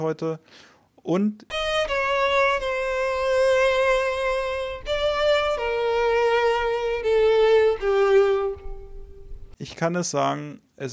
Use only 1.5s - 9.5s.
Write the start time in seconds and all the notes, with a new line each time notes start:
1.50 D#5
1.88 C#5
2.59 C5
4.86 D5
5.57 A#4
7.03 A4
7.80 G4